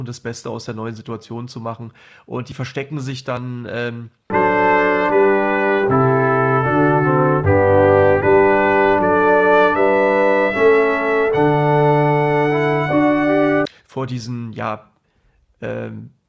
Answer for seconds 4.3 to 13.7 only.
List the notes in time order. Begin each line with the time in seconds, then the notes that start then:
4.30 F#3 D4 A4 C5
5.09 G3 G4 B4
5.88 C3 E4 A4
6.63 D3 D4 F#4
7.04 C4
7.42 G2 B3 D4 G4
8.20 G3 D4 G4 B4
8.99 F#3 A4 D5
9.74 G3 B4 E5
10.52 A3 C#4 A4
11.33 D3 D4 F#5
12.50 E4
12.87 D4 F#4 D5
13.28 G4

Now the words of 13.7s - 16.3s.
vor diesen, ja, ähm,